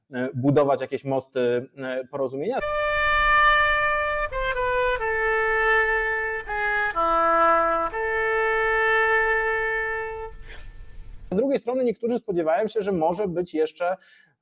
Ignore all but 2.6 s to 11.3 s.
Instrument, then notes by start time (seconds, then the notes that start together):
oboe
2.60 D5
4.31 C5
4.54 B4
4.99 A4
6.46 G#4
6.94 E4
7.92 A4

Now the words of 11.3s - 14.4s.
Z drugiej strony niektórzy spodziewają się, że może być jeszcze